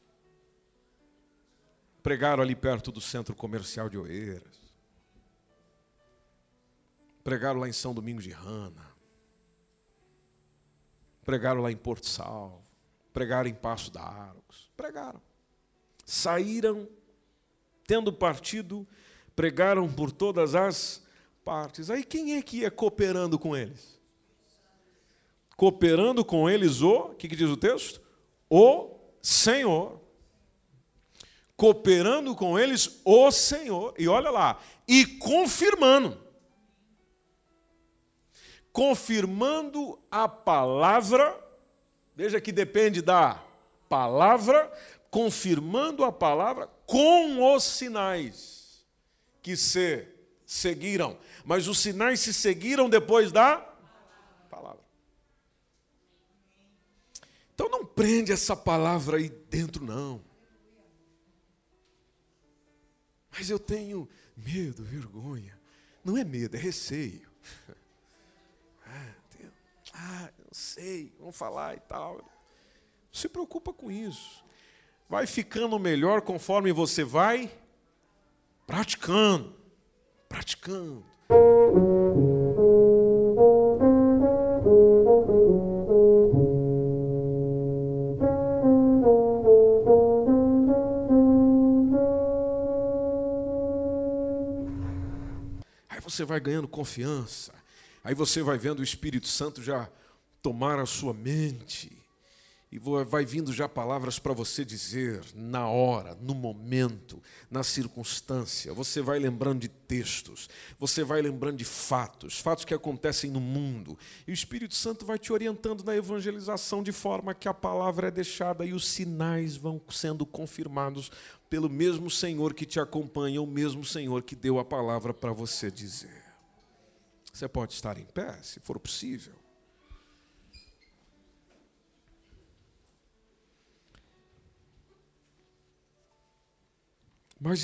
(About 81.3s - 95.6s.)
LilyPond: \new Staff \with { instrumentName = "tuba" } { \time 4/4 \tempo 4 = 144 ais4 fis4 cis4 gis4~ | gis4 ais4 c'4 cis'4 | gis4 ais8 gis8 fis4 gis4 | cis1~ |
cis8 cis'4 c'4 ais4 a8~ | a8 ais4 c'4 cis'4 c'8~ | c'4. cis'2~ cis'8~ | cis'1 | }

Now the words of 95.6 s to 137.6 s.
Aí você vai ganhando confiança. Aí você vai vendo o Espírito Santo já tomar a sua mente e vai vindo já palavras para você dizer na hora, no momento, na circunstância. Você vai lembrando de textos, você vai lembrando de fatos, fatos que acontecem no mundo. E o Espírito Santo vai te orientando na evangelização de forma que a palavra é deixada e os sinais vão sendo confirmados pelo mesmo Senhor que te acompanha, o mesmo Senhor que deu a palavra para você dizer. Você pode estar em pé, se for possível. Mas